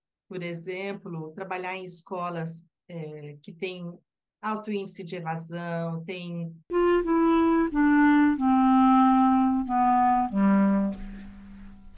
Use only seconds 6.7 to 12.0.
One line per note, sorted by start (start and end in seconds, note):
6.70 7.03 F4
7.03 7.68 E4
7.71 8.36 D4
8.36 9.65 C4
9.65 10.28 B3
10.28 10.94 G3